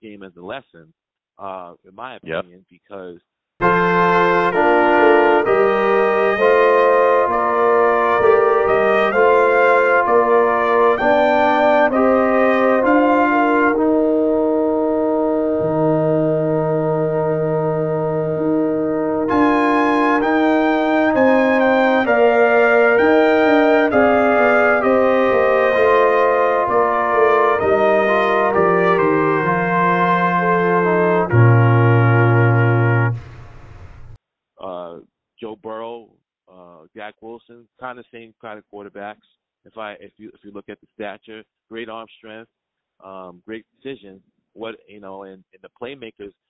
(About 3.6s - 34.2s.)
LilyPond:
<<
  \new Staff \with { instrumentName = "trumpet" } { \time 4/4 \tempo 4 = 65 c''4 ais'4 dis''2 | d''4. dis''8 f''4 d''4 | g''4 dis''4 f''4 g''4~ | g''1~ |
g''4 gis''4 g''4 gis''8 g''8 | f''4 g''4 f''4 dis''4~ | dis''4 d''4 dis''4 d''8 c''8~ | c''2 ais'2 | }
  \new Staff \with { instrumentName = "horn" } { \time 4/4 a'4 f'4 ais'4 c''4 | ais'2 c''4 ais'4 | d''4 c''4. ais'4.~ | ais'1~ |
ais'2. c''4 | d''4 dis''4 d''4 c''4~ | c''4 ais'2.~ | ais'4 a'4 f'2 | }
  \new Staff \with { instrumentName = "trombone" } { \time 4/4 f'4 d'4 g'4 f'4~ | f'4 g'4 f'2 | d'4 g'4 f'4 dis'4~ | dis'1~ |
dis'4 f'4 dis'2 | ais'2 gis'4 g'4 | f'2 dis'8 f'8 g'4 | f'4. dis'8 cis'2 | }
  \new Staff \with { instrumentName = "tuba" } { \time 4/4 f4 ais8 a8 g4 a4 | ais4 a8 g8 a4 ais4 | b4 c'4 d'4 dis'4~ | dis'4 dis2. |
dis'4 d'4 dis'4 c'4 | ais4 dis'8 d'8 c'8 b8 c'8 ais8 | a4 ais8 a8 g4 f8 dis8 | f2 ais,2 | }
>>